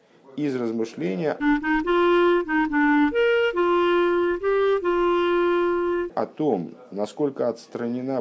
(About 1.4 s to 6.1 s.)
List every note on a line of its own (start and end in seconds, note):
1.40 1.60 D4
1.60 1.82 D#4
1.84 2.45 F4
2.45 2.66 D#4
2.69 3.11 D4
3.11 3.53 A#4
3.53 4.39 F4
4.40 4.81 G4
4.81 6.09 F4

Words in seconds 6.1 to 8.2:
о том, насколько отстранена